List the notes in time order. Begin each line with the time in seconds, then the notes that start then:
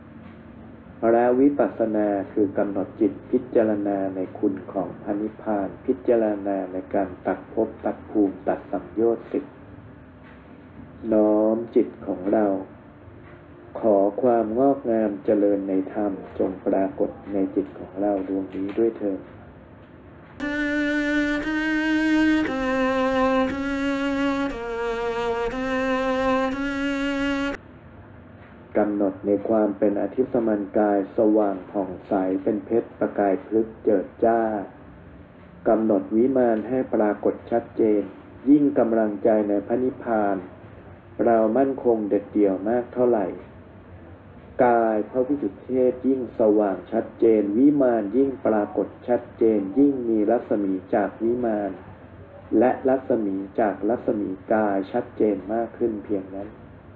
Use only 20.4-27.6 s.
20.40 D4
21.43 D#4
22.47 C4
23.50 C#4
24.50 A#3
25.51 C4
26.52 C#4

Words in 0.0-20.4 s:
และวิปัสสนาคือกำหนดจิตพิจารณาในคุณของพระนิพพาน พิจารณาในการตัดภพตัดภูมิตัดสัมโยชน์สิน้อมจิตของเราขอความงอกงามเจริญในธรรมจงปรากฏในจิตของเราดวงนี้ด้วยเถิด